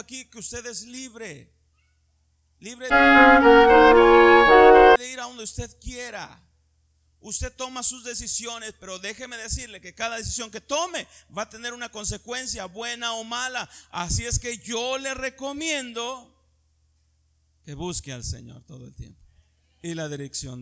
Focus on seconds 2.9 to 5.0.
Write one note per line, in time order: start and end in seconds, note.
2.90 3.65 C#4
2.90 3.14 C#4
2.90 3.40 G#4
2.90 3.41 F5
3.14 3.40 C4
3.41 4.45 A#3
3.41 3.67 A#4
3.41 3.94 F#5
3.68 3.91 D#4
3.68 3.95 C5
3.91 4.43 F4
3.91 4.73 C#5
3.98 4.48 G#5
4.45 4.96 D#3
4.45 4.96 F#4
4.45 4.96 F#5
4.73 4.96 C5